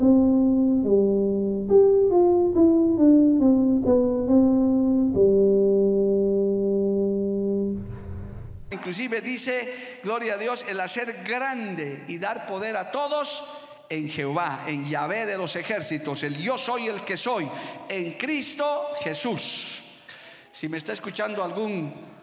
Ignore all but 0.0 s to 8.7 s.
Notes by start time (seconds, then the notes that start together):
0.00 C4
0.83 G3
1.69 G4
2.10 F4
2.55 E4
2.97 D4
3.39 C4
3.85 B3
4.27 C4
5.14 G3